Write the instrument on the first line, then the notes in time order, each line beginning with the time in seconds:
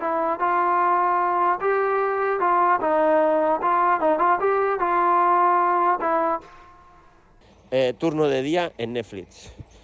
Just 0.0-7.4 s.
trombone
0.00 E4
0.39 F4
1.60 G4
2.39 F4
2.80 D#4
3.62 F4
4.00 D#4
4.19 F4
4.40 G4
4.79 F4
6.00 E4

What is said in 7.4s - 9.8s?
eh, turno de día en Netflix